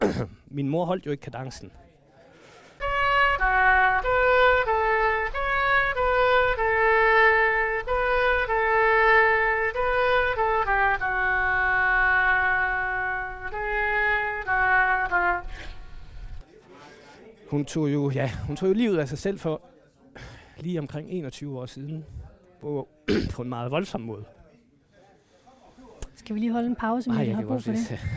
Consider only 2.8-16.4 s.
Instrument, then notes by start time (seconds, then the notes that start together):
oboe
2.80 C#5
3.39 F#4
4.03 B4
4.66 A4
5.33 C#5
5.95 B4
6.56 A4
7.86 B4
8.47 A4
9.74 B4
10.36 A4
10.65 G4
11.00 F#4
13.51 G#4
14.45 F#4
15.10 F4